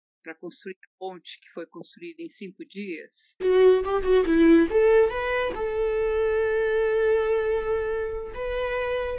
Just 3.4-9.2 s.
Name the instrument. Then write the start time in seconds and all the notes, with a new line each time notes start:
viola
3.41 F#4
3.84 G4
4.03 F#4
4.25 E4
4.70 A4
5.10 B4
5.54 A4
8.34 B4